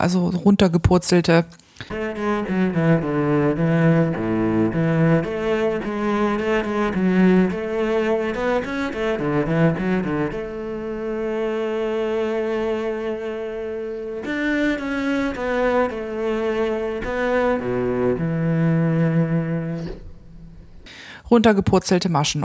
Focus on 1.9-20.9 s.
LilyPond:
\new Staff \with { instrumentName = "cello" } { \time 4/4 \tempo 4 = 107 a8 gis8 fis8 e8 d4 e4 | a,4 e4 a4 gis4 | a8 gis8 fis4 a4. b8 | cis'8 a8 d8 e8 fis8 d8 a4~ |
a1~ | a2 d'4 cis'4 | b4 a2 b4 | b,4 e2. | }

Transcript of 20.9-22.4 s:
runtergepurzelte Maschen.